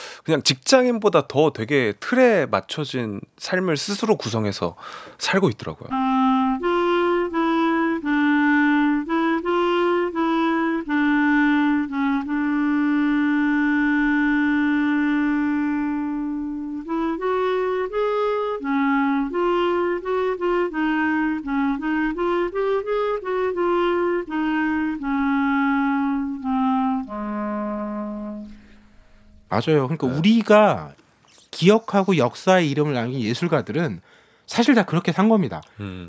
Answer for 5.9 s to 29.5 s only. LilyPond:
\new Staff \with { instrumentName = "clarinet" } { \time 4/4 \tempo 4 = 85 c'4 f'4 e'4 d'4~ | d'8 e'8 f'4 e'4 d'4~ | d'8 cis'8 d'2.~ | d'2.~ d'8 e'8 |
fis'4 gis'4 cis'4 f'4 | fis'8 f'8 dis'4 cis'8 dis'8 f'8 g'8 | gis'8 fis'8 f'4 dis'4 cis'4~ | cis'4 c'4 gis2 | }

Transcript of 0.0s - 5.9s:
그냥 직장인보다 더 되게 틀에 맞춰진 삶을 스스로 구성해서 살고 있더라고요.